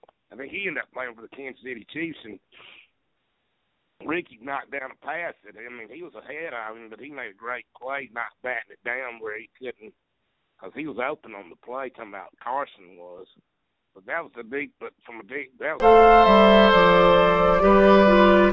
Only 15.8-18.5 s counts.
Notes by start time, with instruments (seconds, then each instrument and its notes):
15.80 bassoon A3, clarinet A4, oboe C5, flute F5
16.24 bassoon G3, flute E5
16.71 bassoon F3, flute D5
17.59 bassoon G3, clarinet G4, oboe B4
18.07 clarinet F4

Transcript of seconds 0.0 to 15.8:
I think he ended up playing for the Kansas City Chiefs, and Ricky knocked down a pass at. I mean, he was ahead of him, but he made a great play, not batting it down where he couldn't, because he was open on the play. Talking about Carson was, but that was a big. But from a big, that